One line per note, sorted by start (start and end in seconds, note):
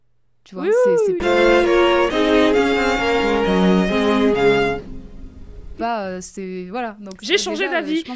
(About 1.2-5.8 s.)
1.20 1.63 A3
1.20 2.10 F4
1.20 1.64 C5
1.20 1.66 F5
1.63 2.08 A#3
1.63 2.09 A#4
1.63 2.10 C#5
2.10 2.56 C4
2.10 2.53 D#4
2.10 2.98 G#4
2.10 2.53 D#5
2.53 3.88 C#4
2.53 2.75 C#4
2.53 3.42 F5
2.75 2.98 C4
2.98 3.21 A#3
2.98 3.86 A#4
3.21 3.44 G#3
3.44 3.89 F#3
3.44 4.34 D#5
3.86 4.33 G#3
3.86 4.33 C4
3.86 4.76 G#4
4.33 4.78 C#3
4.33 4.78 G#3
4.33 4.79 F5